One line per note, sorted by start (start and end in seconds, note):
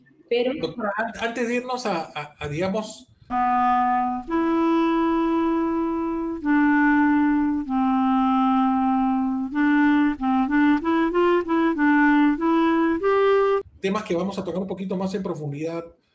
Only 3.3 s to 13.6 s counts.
3.30 4.24 B3
4.27 6.41 E4
6.41 7.65 D4
7.65 9.52 C4
9.52 10.14 D4
10.19 10.48 C4
10.48 10.79 D4
10.81 11.11 E4
11.11 11.42 F4
11.45 11.74 E4
11.74 12.37 D4
12.37 12.99 E4
13.00 13.62 G4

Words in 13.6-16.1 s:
temas que vamos a tocar un poquito más en profundidad,